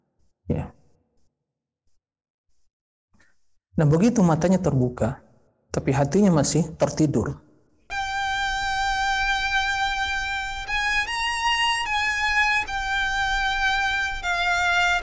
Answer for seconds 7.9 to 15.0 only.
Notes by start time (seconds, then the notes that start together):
7.90 G5
10.67 G#5
11.07 A#5
11.85 G#5
12.67 G5
14.22 F5